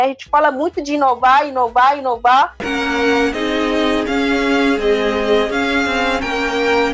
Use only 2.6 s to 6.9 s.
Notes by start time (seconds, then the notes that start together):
2.60 A#3 C#4 A#4 F#5
3.32 C4 D#4 G#4 D#5
4.05 C#4 F5
4.76 G#3 C4 D#5
5.49 C#4 F5
5.85 C4
6.20 A#3 A#4 G5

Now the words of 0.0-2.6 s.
A gente fala muito de inovar, inovar, inovar,